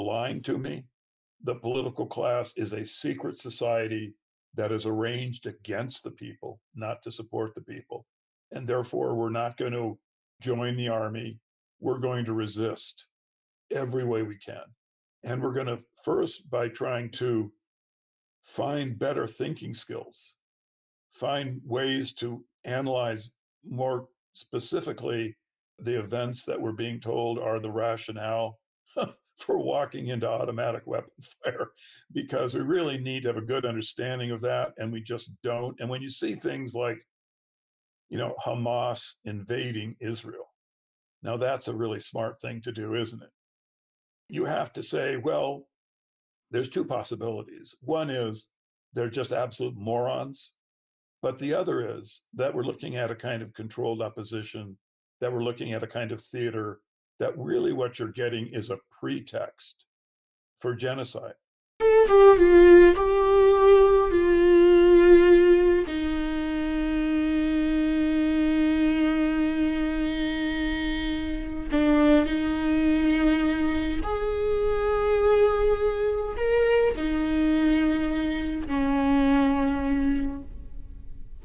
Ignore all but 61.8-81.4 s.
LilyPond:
\new Staff \with { instrumentName = "viola" } { \time 4/4 \tempo 4 = 103 a'8 g'8 f'4 g'2 | f'2. dis'4~ | dis'1~ | dis'1~ |
dis'4 d'4 dis'2~ | dis'4 gis'2.~ | gis'4 ais'4 dis'2~ | dis'4 cis'2. | }